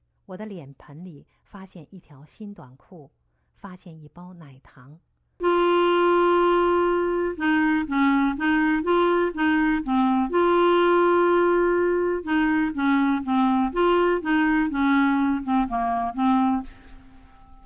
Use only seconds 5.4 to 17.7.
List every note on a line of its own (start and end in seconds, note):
5.40 7.35 F4
7.36 7.85 D#4
7.87 8.36 C#4
8.36 8.83 D#4
8.83 9.31 F4
9.34 9.83 D#4
9.83 10.30 C4
10.30 12.23 F4
12.23 12.72 D#4
12.74 13.22 C#4
13.23 13.72 C4
13.72 14.21 F4
14.21 14.69 D#4
14.69 15.42 C#4
15.43 15.67 C4
15.68 16.14 A#3
16.14 16.62 C4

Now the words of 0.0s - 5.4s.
我的脸盆里发现一条新短裤，发现一包奶糖。